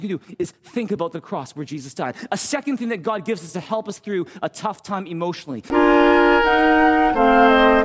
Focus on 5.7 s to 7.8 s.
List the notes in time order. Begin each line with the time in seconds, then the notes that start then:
5.70 D4 F4 A#4 G#5
6.42 D#4 F#5
7.13 A3 C4 C5 F5
7.48 D#5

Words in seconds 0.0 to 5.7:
can do is think about the cross where Jesus died. A second thing that God gives us to help us through a tough time emotionally